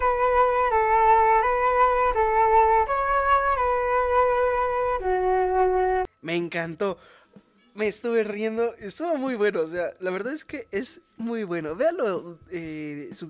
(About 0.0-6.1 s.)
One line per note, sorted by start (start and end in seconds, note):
0.00 0.70 B4
0.70 1.42 A4
1.42 2.13 B4
2.14 2.85 A4
2.86 3.56 C#5
3.56 4.99 B4
4.99 6.05 F#4